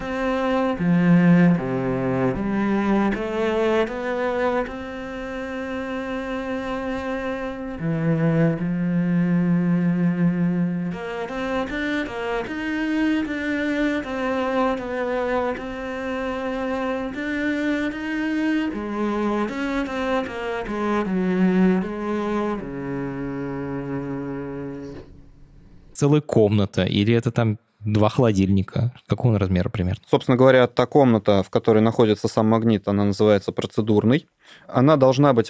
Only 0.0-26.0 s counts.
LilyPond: \new Staff \with { instrumentName = "cello" } { \time 4/4 \tempo 4 = 77 c'4 f4 c4 g4 | a4 b4 c'2~ | c'2 e4 f4~ | f2 ais8 c'8 d'8 ais8 |
dis'4 d'4 c'4 b4 | c'2 d'4 dis'4 | gis4 cis'8 c'8 ais8 gis8 fis4 | gis4 cis2. | }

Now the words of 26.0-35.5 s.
целая комната или это там два холодильника. Какого он размера примерно? Собственно говоря, та комната, в которой находится сам магнит, она называется процедурной. Она должна быть